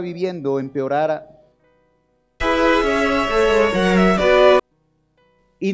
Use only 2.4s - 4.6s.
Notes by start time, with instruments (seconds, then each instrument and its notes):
2.40 cello E4, viola G#4, violin B4 E5
2.82 cello C#4, violin C#5
3.28 cello A3, viola A4
3.49 cello G#3
3.72 cello F#3, viola A#4, violin F#5
3.96 violin E5
4.17 cello B3, viola F#4, violin B4 D5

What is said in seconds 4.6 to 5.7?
Y